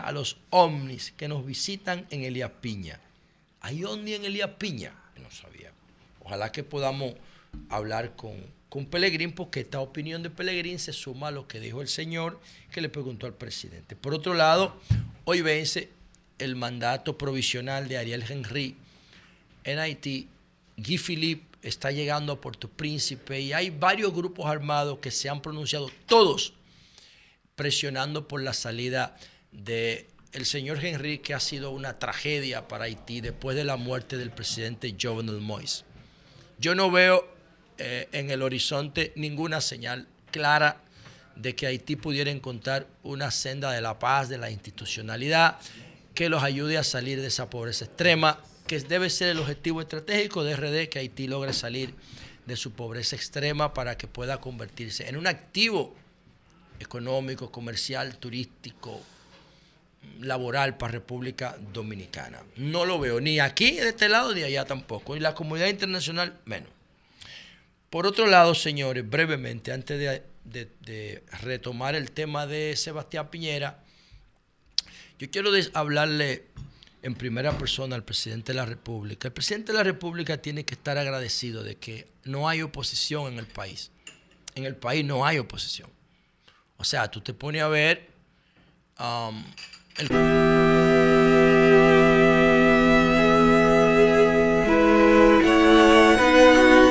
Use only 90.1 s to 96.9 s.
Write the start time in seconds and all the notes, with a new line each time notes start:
90.10 E3 B3 G4 E5
93.16 G#4
94.63 G#3 E4 B4
95.42 A3 C#5 F#5
96.16 B3 D#4 B4
96.56 F#4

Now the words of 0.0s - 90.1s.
a los ovnis que nos visitan en Elías Piña. ¿Hay ovni en Elías Piña? No sabía. Ojalá que podamos hablar con, con Pellegrín, porque esta opinión de Pellegrín se suma a lo que dijo el señor que le preguntó al presidente. Por otro lado, hoy vence el mandato provisional de Ariel Henry en Haití. Guy Philippe está llegando a Puerto Príncipe y hay varios grupos armados que se han pronunciado, todos presionando por la salida de el señor Henry, que ha sido una tragedia para Haití después de la muerte del presidente Jovenel Moïse. Yo no veo eh, en el horizonte ninguna señal clara de que Haití pudiera encontrar una senda de la paz, de la institucionalidad, que los ayude a salir de esa pobreza extrema, que debe ser el objetivo estratégico de RD, que Haití logre salir de su pobreza extrema para que pueda convertirse en un activo económico, comercial, turístico, laboral para República Dominicana. No lo veo ni aquí de este lado ni allá tampoco, y la comunidad internacional menos. Por otro lado, señores, brevemente, antes de, de- retomar el tema de Sebastián Piñera, yo quiero hablarle en primera persona al presidente de la República. El presidente de la República tiene que estar agradecido de que no hay oposición en el país. En el país no hay oposición. O sea, tú te pones a ver um, el